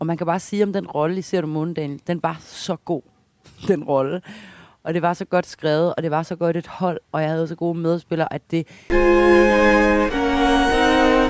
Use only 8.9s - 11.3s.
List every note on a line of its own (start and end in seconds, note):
8.90 10.08 G#3
8.90 9.48 F4
8.90 10.11 C5
8.90 10.10 G#5
9.48 10.08 D#4
10.08 10.68 A#3
10.08 10.71 C#4
10.08 11.29 A#4
10.08 11.29 F#5
10.71 11.29 C4
10.71 11.29 D#4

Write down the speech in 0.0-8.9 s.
Og man kan bare sige om den rolle i Ser du månedagen, den var så god, den rolle. Og det var så godt skrevet, og det var så godt et hold, og jeg havde så gode medspillere, at det,